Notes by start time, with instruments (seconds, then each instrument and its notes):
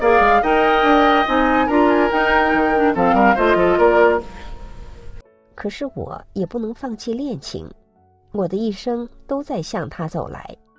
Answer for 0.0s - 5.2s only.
0.00 bassoon A#3, clarinet G#4, oboe D5, flute F5
0.20 bassoon G#3
0.41 bassoon D#4, clarinet A#4, oboe D#5, flute G5
0.83 bassoon D4
1.26 bassoon C4, clarinet D#4, flute G#5
1.66 bassoon D4, clarinet F4, oboe A#4, flute A#5
1.89 flute G#5
2.10 clarinet D#4, bassoon D#4, flute G5
2.53 bassoon D#3
2.74 clarinet D4
2.94 bassoon F3, clarinet C4, oboe A4, flute F5
3.13 bassoon G3, oboe A#4
3.35 bassoon A3, clarinet F4, oboe C5, flute D#5
3.55 bassoon F3, oboe A4
3.77 bassoon A#3, oboe A#4, flute D5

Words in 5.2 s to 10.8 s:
可是我也不能放弃恋情，我的一生都在向他走来，